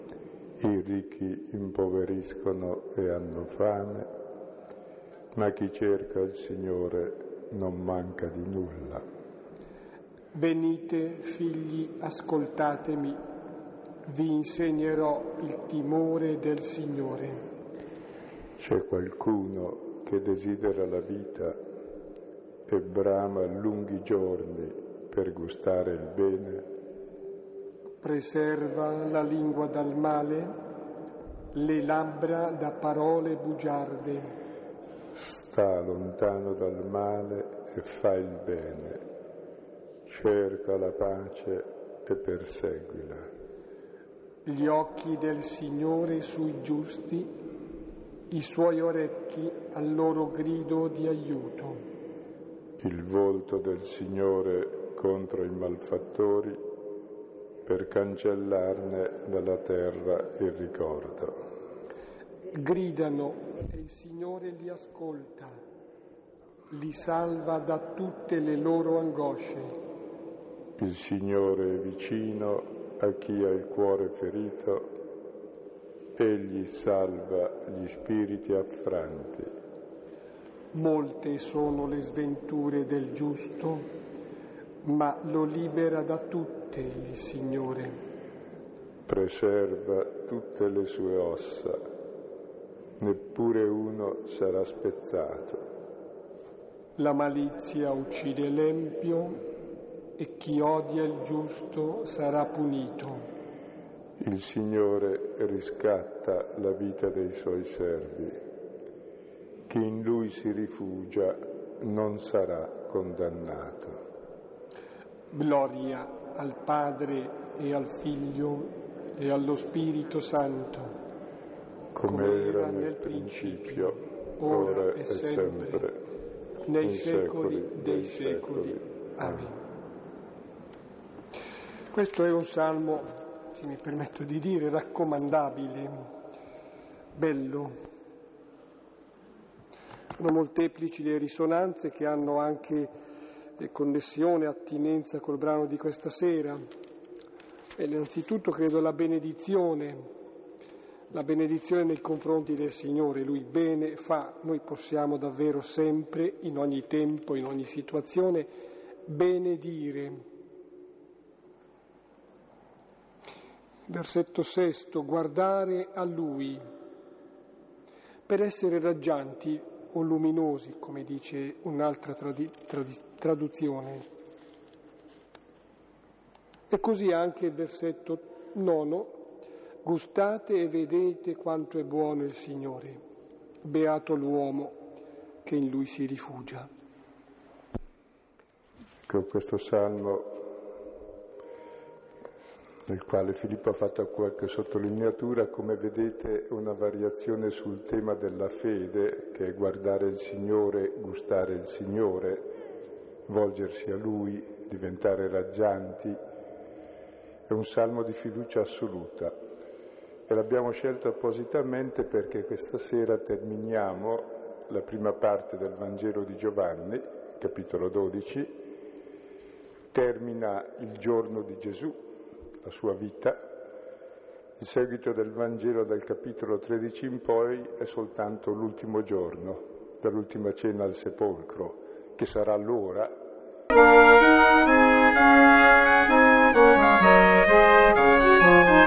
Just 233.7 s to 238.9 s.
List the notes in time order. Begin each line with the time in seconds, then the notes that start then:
233.70 A#3 D4 A#4 F5
234.20 D#4 F#5
234.65 C4 G#4 G#5
235.13 C#4 F5
235.85 F#5
236.07 C4 D#4 G#5
236.53 A#3 C#4 C#5 F#5
236.76 G#3 F5
236.99 F#3 A#4 D#5
237.47 G#3 G#4 C5
237.95 C#3 C#5 F5
238.19 F#4 F#5
238.40 F3 F4 G#5
238.65 D#4 C5